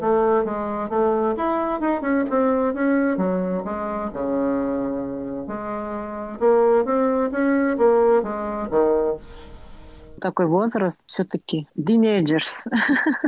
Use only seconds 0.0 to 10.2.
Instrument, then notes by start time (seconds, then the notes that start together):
bassoon
0.00 A3
0.44 G#3
0.89 A3
1.36 E4
1.80 D#4
2.01 C#4
2.29 C4
2.74 C#4
3.17 F#3
3.64 G#3
4.13 C#3
5.47 G#3
6.40 A#3
6.85 C4
7.31 C#4
7.77 A#3
8.23 G#3
8.70 D#3